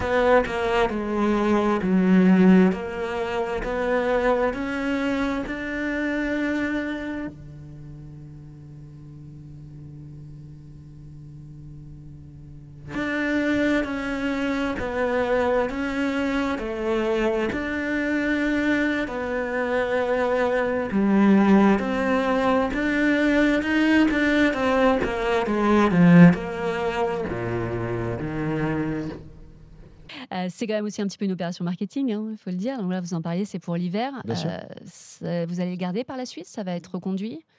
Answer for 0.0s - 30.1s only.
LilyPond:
\new Staff \with { instrumentName = "cello" } { \time 4/4 \tempo 4 = 66 b8 ais8 gis4 fis4 ais4 | b4 cis'4 d'2 | d1~ | d2~ d16 d'4 cis'8.~ |
cis'16 b4 cis'4 a4 d'8.~ | d'4 b2 g4 | c'4 d'4 dis'8 d'8 c'8 ais8 | gis8 f8 ais4 ais,4 dis4 | }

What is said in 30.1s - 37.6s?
Euh, c'est quand même aussi un petit peu une opération marketing, il hein, faut le dire. Donc là, vous en parliez, c'est pour l'hiver. Euh, vous allez le garder par la suite? Ça va être reconduit?